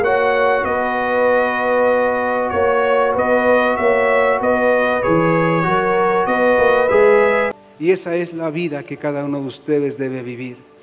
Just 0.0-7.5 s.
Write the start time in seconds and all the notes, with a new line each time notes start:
0.00 A#3 F#4 C#5 F#5
0.63 B3 B4 D#5
2.49 A#3 C#5
3.14 B3 B4 D#5
3.76 A#3 C#5 E5
4.40 B3 B4 D#5
5.02 E3 G#4 C#5
5.62 F#3 F#4 A#4
6.26 B3 B4 D#5
6.58 A#3
6.88 G#3 G#4 E5